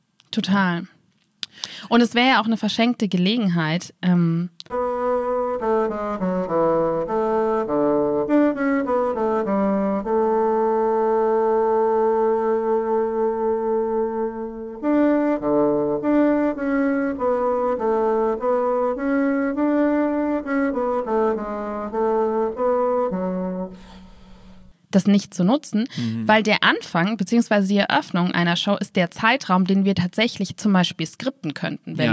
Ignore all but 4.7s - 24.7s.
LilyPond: \new Staff \with { instrumentName = "bassoon" } { \time 4/4 \tempo 4 = 101 b4. a8 gis8 fis8 e4 | a4 d4 d'8 cis'8 b8 a8 | g4 a2.~ | a1~ |
a4 d'4 d4 d'4 | cis'4 b4 a4 b4 | cis'4 d'4. cis'8 b8 a8 | gis4 a4 b4 fis4 | }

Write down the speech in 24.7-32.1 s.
das nicht zu nutzen, mhm. weil der Anfang bzw. die Eröffnung einer Show ist der Zeitraum, den wir tatsächlich zum Beispiel skripten könnten, wenn